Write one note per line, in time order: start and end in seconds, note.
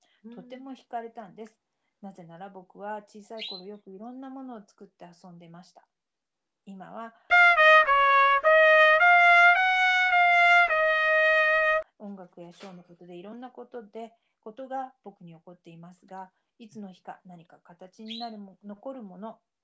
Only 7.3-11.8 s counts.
7.30 7.56 F5
7.56 7.84 D#5
7.86 8.42 C#5
8.43 8.99 D#5
8.99 9.55 F5
9.55 10.11 F#5
10.11 10.68 F5
10.68 11.82 D#5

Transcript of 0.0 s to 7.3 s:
とても惹かれたんです。なぜなら僕は小さい頃よくいろんなものを作って遊んでました。今は